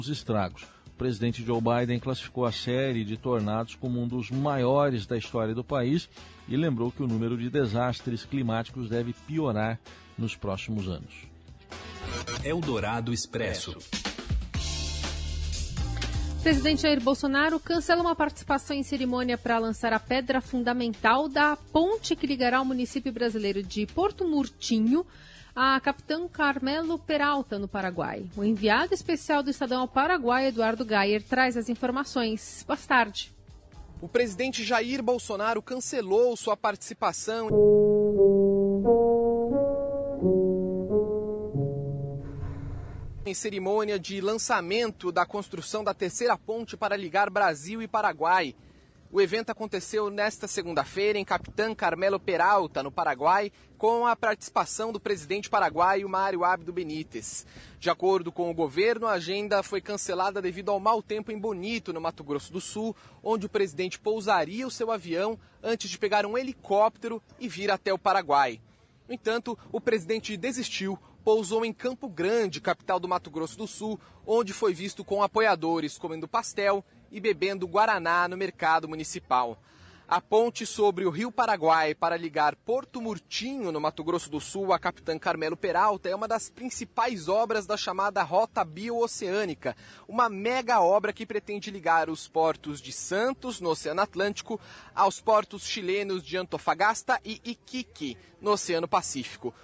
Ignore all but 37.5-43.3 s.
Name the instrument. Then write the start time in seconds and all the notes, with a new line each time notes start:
tuba
37.50 G#3
38.15 G3
38.84 A#3
39.50 C#4
40.22 F#3
40.89 G#3
41.54 C#3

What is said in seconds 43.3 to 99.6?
em cerimônia de lançamento da construção da terceira ponte para ligar Brasil e Paraguai. O evento aconteceu nesta segunda-feira em Capitã Carmelo Peralta, no Paraguai, com a participação do presidente paraguaio Mário Abdo Benítez. De acordo com o governo, a agenda foi cancelada devido ao mau tempo em Bonito, no Mato Grosso do Sul, onde o presidente pousaria o seu avião antes de pegar um helicóptero e vir até o Paraguai. No entanto, o presidente desistiu, pousou em Campo Grande, capital do Mato Grosso do Sul, onde foi visto com apoiadores comendo pastel e bebendo guaraná no mercado municipal. A ponte sobre o Rio Paraguai para ligar Porto Murtinho, no Mato Grosso do Sul, a Capitã Carmelo Peralta é uma das principais obras da chamada Rota Biooceânica, uma mega obra que pretende ligar os portos de Santos, no Oceano Atlântico, aos portos chilenos de Antofagasta e Iquique, no Oceano Pacífico.